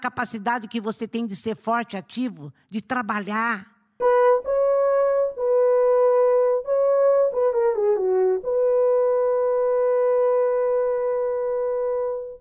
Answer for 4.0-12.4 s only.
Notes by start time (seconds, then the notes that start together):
4.00 B4
4.45 C#5
5.36 B4
6.65 C#5
7.32 B4
7.53 A#4
7.75 G#4
7.96 F#4
8.43 B4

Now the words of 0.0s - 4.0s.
capacidade que você tem de ser forte, ativo, de trabalhar